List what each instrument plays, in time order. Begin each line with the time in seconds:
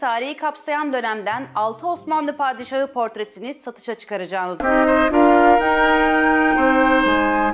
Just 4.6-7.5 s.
4.60 bassoon C4, clarinet D#4, oboe G4, flute D#5
4.86 oboe C5
5.09 bassoon D4, clarinet F4, oboe A#4, flute F5
5.58 bassoon D#4, clarinet D#4, flute G5
6.56 bassoon C4, oboe C5
7.05 bassoon G#3, flute G#5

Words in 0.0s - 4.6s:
tarihi kapsayan dönemden 6 Osmanlı padişahı portresini satışa çıkaracağını